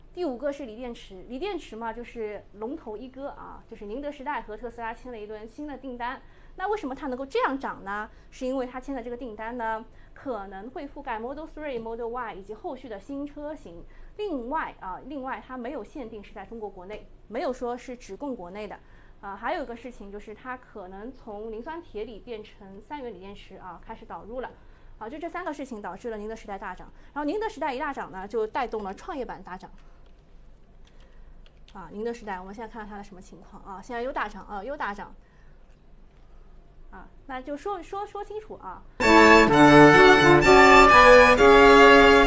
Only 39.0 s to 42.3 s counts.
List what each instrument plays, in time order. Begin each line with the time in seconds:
39.00 cello A3, saxophone E4, oboe C#5, violin A5
39.47 cello D3, oboe A4, violin F#5
39.53 saxophone D4
39.94 cello D4, saxophone F#4
40.20 cello D3, saxophone F4
40.40 cello C#4, saxophone F#4, oboe D5, violin A5
40.88 cello B3, saxophone B4, violin G#5
41.36 cello C#4, saxophone G#4, oboe C#5, violin F5